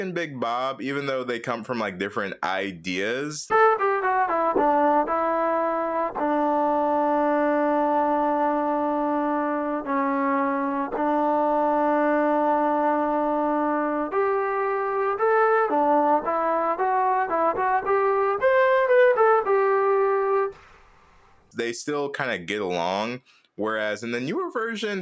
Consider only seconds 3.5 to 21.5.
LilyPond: \new Staff \with { instrumentName = "trombone" } { \time 4/4 \tempo 4 = 113 a'8 g'8 fis'8 e'8 d'4 e'4~ | e'4 d'2.~ | d'1 | cis'2 d'2~ |
d'1 | g'2 a'4 d'4 | e'4 fis'4 e'8 fis'8 g'4 | c''4 b'8 a'8 g'2 | }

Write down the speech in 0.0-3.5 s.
and Big Bob, even though they come from like different ideas,